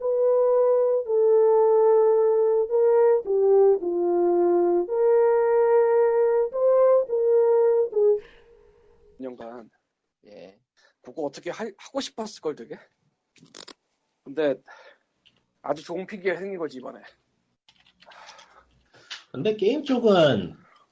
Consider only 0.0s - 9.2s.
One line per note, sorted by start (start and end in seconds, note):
0.00 1.06 B4
1.06 2.69 A4
2.69 3.24 A#4
3.25 3.79 G4
3.81 4.88 F4
4.88 6.51 A#4
6.52 7.06 C5
7.08 7.90 A#4
7.92 8.19 G#4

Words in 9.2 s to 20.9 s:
년간 예. 그거 어떻게 하, 고 싶었을 걸 되게 근데 아주 좋은 핑계가 생긴 거지 이번에 근데 게임 쪽은